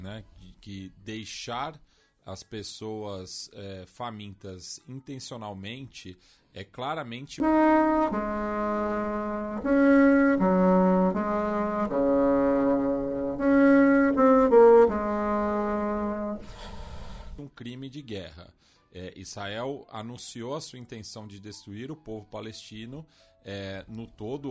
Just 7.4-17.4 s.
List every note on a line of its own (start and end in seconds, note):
7.40 8.11 D#4
8.11 9.61 G#3
9.63 10.38 C#4
10.39 11.13 F#3
11.13 11.88 G#3
11.89 13.37 C#3
13.37 14.12 C#4
14.15 14.49 C4
14.49 14.87 A#3
14.88 16.38 G#3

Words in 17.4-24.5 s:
um crime de guerra. É, Israel anunciou a sua intenção de destruir o povo palestino é, no todo